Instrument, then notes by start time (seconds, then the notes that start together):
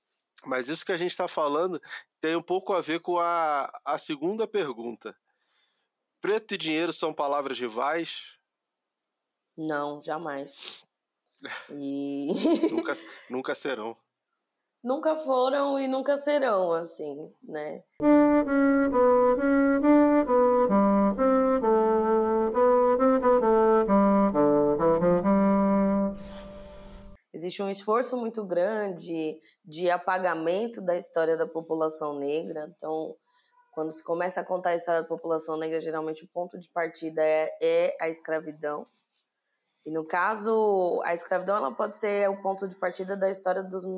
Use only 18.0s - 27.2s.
bassoon
18.00 D4
18.45 C#4
18.91 B3
19.36 C#4
19.80 D4
20.25 B3
20.68 G3
21.17 C4
21.61 A3
22.53 B3
22.97 C4
23.21 B3
23.40 A3
23.87 G3
24.32 D3
24.78 E3
24.99 F3
25.22 G3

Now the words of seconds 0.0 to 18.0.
Mas isso que a gente está falando tem um pouco a ver com a, a segunda pergunta. Preto e dinheiro são palavras rivais? Não, jamais. E... nunca, nunca serão. Nunca foram e nunca serão, assim, né?